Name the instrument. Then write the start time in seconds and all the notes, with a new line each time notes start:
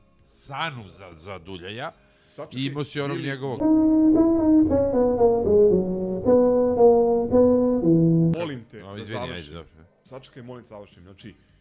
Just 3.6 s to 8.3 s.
tuba
3.60 D#4
4.15 E4
4.38 D#4
4.69 C#4
4.93 B3
5.17 A#3
5.45 G#3
5.70 F#3
6.25 B3
6.76 A#3
7.31 B3
7.82 E3